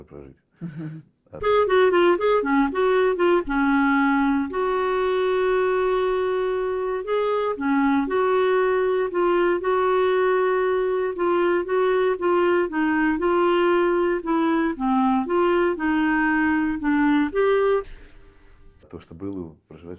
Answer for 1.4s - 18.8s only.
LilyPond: \new Staff \with { instrumentName = "clarinet" } { \time 4/4 \tempo 4 = 117 gis'8 fis'8 f'8 gis'8 cis'8 fis'4 f'8 | cis'2 fis'2~ | fis'2. gis'4 | cis'4 fis'2 f'4 |
fis'2. f'4 | fis'4 f'4 dis'4 f'4~ | f'4 e'4 c'4 f'4 | dis'2 d'4 g'4 | }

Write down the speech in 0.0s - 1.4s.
прожить. А